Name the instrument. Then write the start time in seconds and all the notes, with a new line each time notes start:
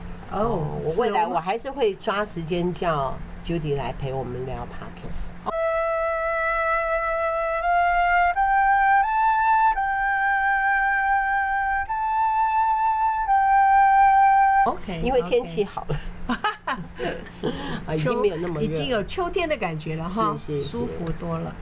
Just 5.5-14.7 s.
flute
5.50 E5
7.62 F5
8.35 G5
9.02 A5
9.74 G5
11.87 A5
13.26 G5